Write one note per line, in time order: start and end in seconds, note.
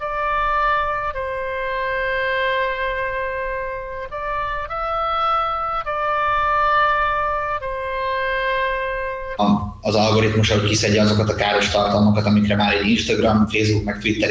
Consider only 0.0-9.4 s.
0.00 1.14 D5
1.14 4.08 C5
4.10 4.68 D5
4.68 5.85 E5
5.85 7.60 D5
7.60 9.37 C5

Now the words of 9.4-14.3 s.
az algoritmus, hogy kiszedje azokat a káros tartalmakat, amikre már egy Instagram, Facebook meg Twitter